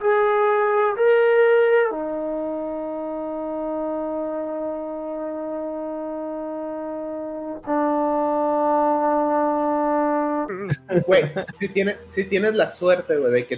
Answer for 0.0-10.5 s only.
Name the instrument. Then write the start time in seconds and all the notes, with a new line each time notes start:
trombone
0.00 G#4
0.96 A#4
1.90 D#4
7.66 D4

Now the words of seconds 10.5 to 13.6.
Güey, si tienes, si tienes la suerte, güey, de que